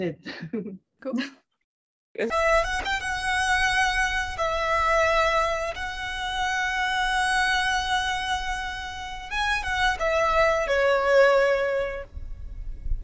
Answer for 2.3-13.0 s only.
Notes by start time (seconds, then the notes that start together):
2.30 E5
2.64 F#5
2.85 G5
3.00 F#5
4.38 E5
5.75 F#5
9.29 G#5
9.63 F#5
9.99 E5
10.67 C#5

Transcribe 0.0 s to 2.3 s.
it. Cool. This